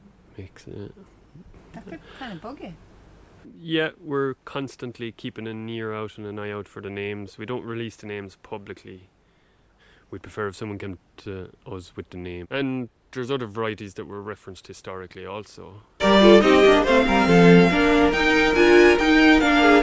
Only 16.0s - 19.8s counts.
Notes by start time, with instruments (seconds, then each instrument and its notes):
16.00 cello G3, viola G4, violin A#4 D5
16.21 viola F4, violin A4
16.40 cello C4, viola D#4, violin G4 D#5
16.65 cello A#3, viola D4
16.83 cello A3, viola C4, violin C5 F5
17.07 cello G3, violin A#4
17.27 cello F3, violin A4
17.71 cello A#3, viola D4, violin A#4
18.12 viola D#4, cello D#4, violin G5
18.54 cello D4, viola F4, violin G#5
18.98 cello D#4, viola D#4, violin G5
19.40 cello A#3, viola D4, violin F5
19.61 violin G#4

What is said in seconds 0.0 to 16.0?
Mix, yeah. that could kind of bug you. Yeah, we're constantly keeping an ear out and an eye out for the names. We don't release the names publicly. We prefer if someone came to us with the name. And there's other varieties that were referenced historically also